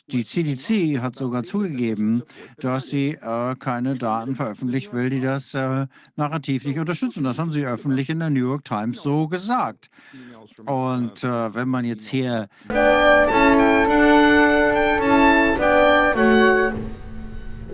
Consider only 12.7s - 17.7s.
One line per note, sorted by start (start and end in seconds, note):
12.70 13.27 B3
12.70 13.29 D4
12.70 13.31 D5
12.70 13.27 G5
13.27 13.87 C#4
13.27 13.86 E4
13.27 15.58 A4
13.27 13.56 A5
13.58 13.87 G5
13.86 15.01 D4
13.86 14.99 D4
13.86 14.74 F#5
14.74 15.00 G5
14.99 15.56 C#4
14.99 15.59 E4
14.99 15.57 A5
15.57 16.14 B3
15.57 16.15 D4
15.57 16.15 D5
15.57 16.16 G5
16.14 16.71 A3
16.14 16.72 F#4
16.14 16.74 C#5
16.14 16.73 F#5